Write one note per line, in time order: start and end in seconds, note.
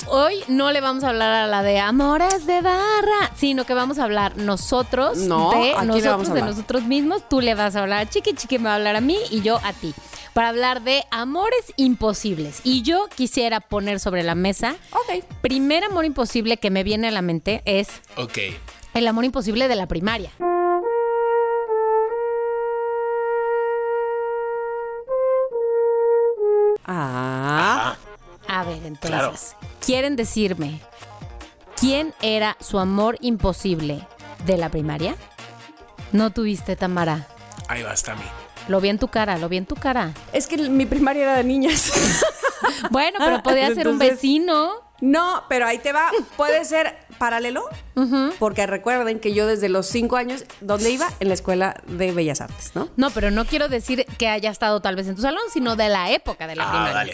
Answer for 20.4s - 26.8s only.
20.40 20.82 F4
20.82 21.67 A#4
21.67 22.08 A4
22.08 25.06 A#4
25.07 25.50 C5
25.51 26.36 A#4
26.37 26.76 G#4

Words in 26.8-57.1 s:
Ah. Ah, A ver, entonces, Claro. ¿quieren decirme quién era su amor imposible de la primaria? No tuviste, Tamara. ahí va, hasta a mí. Lo vi en tu cara, lo vi en tu cara. Es que mi primaria era de niñas. Bueno, pero podía ser un vecino. no, pero ahí te va. Puede ser paralelo. Porque recuerden que yo desde los cinco años, ¿dónde iba? En la escuela de Bellas Artes, ¿no? No, pero no quiero decir que haya estado tal vez en tu salón, sino de la época de la Ah, primaria.